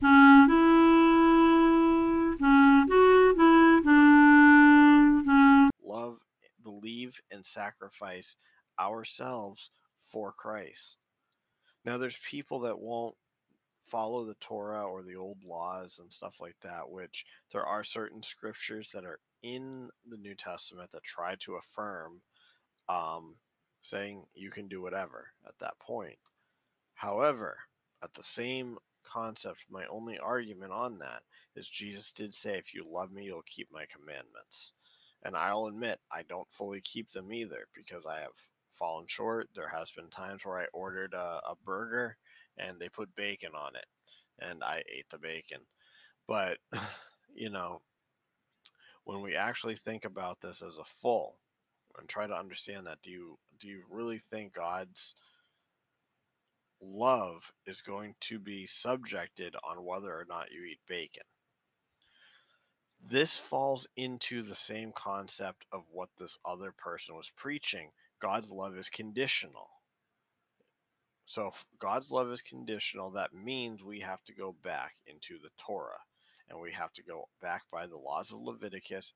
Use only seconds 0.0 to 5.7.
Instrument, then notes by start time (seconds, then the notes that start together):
clarinet
0.02 C#4
0.47 E4
2.39 C#4
2.87 F#4
3.35 E4
3.82 D4
5.23 C#4